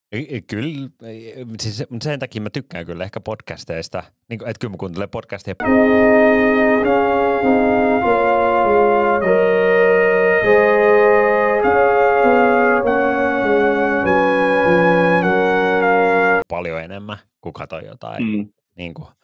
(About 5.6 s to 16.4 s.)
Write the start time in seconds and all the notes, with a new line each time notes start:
5.60 C4 D#4 G#4 D#5
6.82 C#4 F5
7.42 C4 D#4
8.01 A#3 F4 C#5
8.63 G#3
9.20 F#3 A#4 D#5
10.43 G#3 G#4 C5
11.63 C#4 C#5 F5
12.22 B3
12.82 A#3 C#4 F#5
13.42 G#3
14.03 F#3 B4 G#5
14.65 F3
15.22 F#3 A#4 F#5
15.81 F5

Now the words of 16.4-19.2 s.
paljon enemmän, kun katson jotain mm. niin kuin